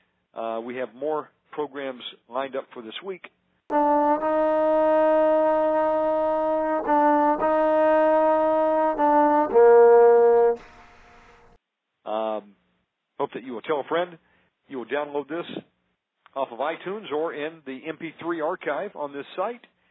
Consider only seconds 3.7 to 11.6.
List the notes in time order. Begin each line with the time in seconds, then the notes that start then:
3.70 D4
4.20 D#4
6.86 D4
7.40 D#4
8.97 D4
9.51 A#3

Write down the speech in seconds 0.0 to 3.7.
Uh, we have more programs lined up for this week.